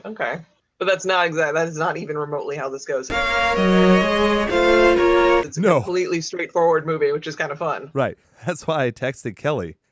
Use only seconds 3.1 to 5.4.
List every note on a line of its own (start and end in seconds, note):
3.10 3.57 A#3
3.10 4.02 A#4
3.10 4.49 C#5
3.10 3.55 F5
3.55 4.00 F#3
3.55 4.48 D#5
4.00 4.47 G#3
4.00 4.49 G#4
4.49 4.96 A3
4.49 5.43 F4
4.49 4.96 C5
4.49 4.96 F5
4.96 5.43 A#3
4.96 5.42 A#4
4.96 5.43 C#5